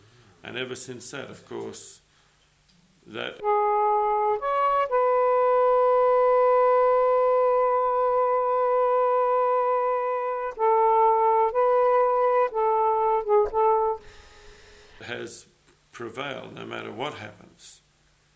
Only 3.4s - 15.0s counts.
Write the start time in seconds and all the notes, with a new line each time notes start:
3.40 G#4
4.39 C#5
4.89 B4
10.56 A4
11.52 B4
12.51 A4
13.23 G#4
13.50 A4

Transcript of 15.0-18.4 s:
has prevailed no matter what happens.